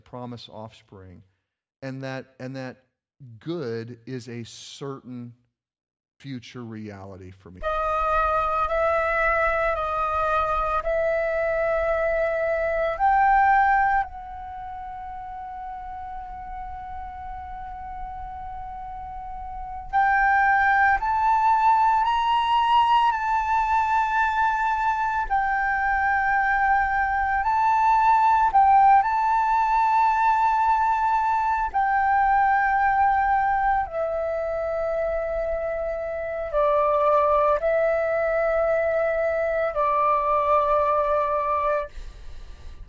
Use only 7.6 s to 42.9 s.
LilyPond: \new Staff \with { instrumentName = "flute" } { \time 4/4 \tempo 4 = 56 dis''4 e''4 dis''4 e''4~ | e''4 g''4 fis''2~ | fis''2.~ fis''8 g''8~ | g''8 a''4 ais''4 a''4.~ |
a''8 g''2 a''4 g''8 | a''2~ a''8 g''4.~ | g''8 e''2~ e''8 d''4 | e''2 d''2 | }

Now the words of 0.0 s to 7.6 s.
promise offspring, and that, and that good is a certain future reality for me.